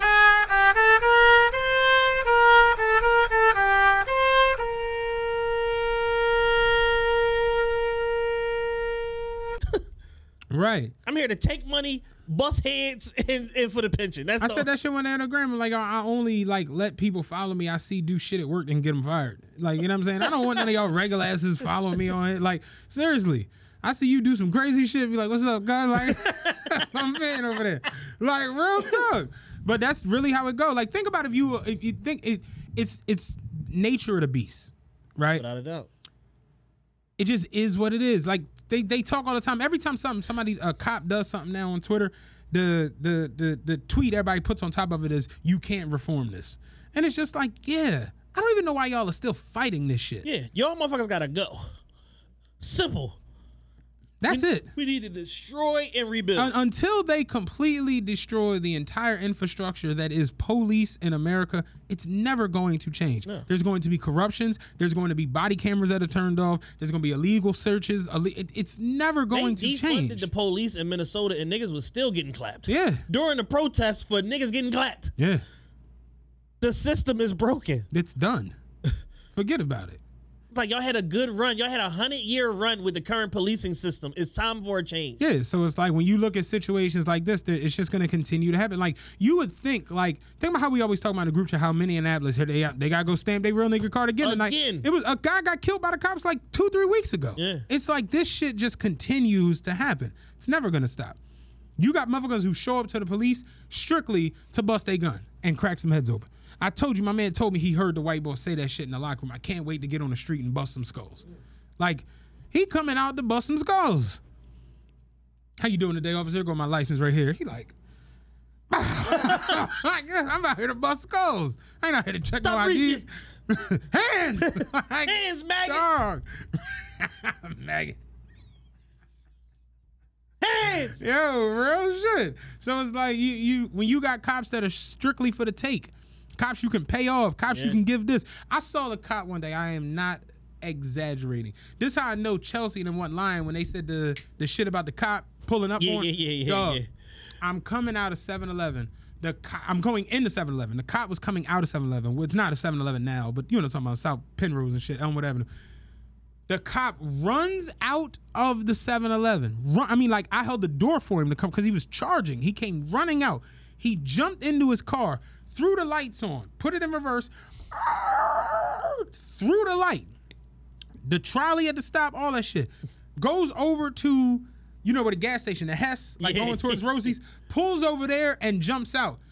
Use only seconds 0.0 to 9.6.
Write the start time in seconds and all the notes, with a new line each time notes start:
0.00 G#4
0.48 G4
0.74 A4
1.01 A#4
1.52 C5
2.25 A#4
2.77 A4
3.01 A#4
3.30 A4
3.54 G4
4.06 C5
4.57 A#4